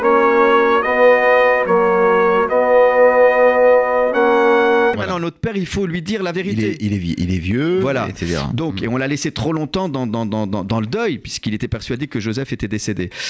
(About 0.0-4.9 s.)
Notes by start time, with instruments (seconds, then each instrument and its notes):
0.00 bassoon A#3, trombone C#4, horn F#4, trumpet C#5
0.82 trombone B3, bassoon B3, trumpet D#5
1.65 trombone F#3, bassoon A#3, trumpet C#5
2.46 trombone B3, bassoon B3, trumpet D#5
4.10 bassoon A#3, trombone C#4, trumpet F#5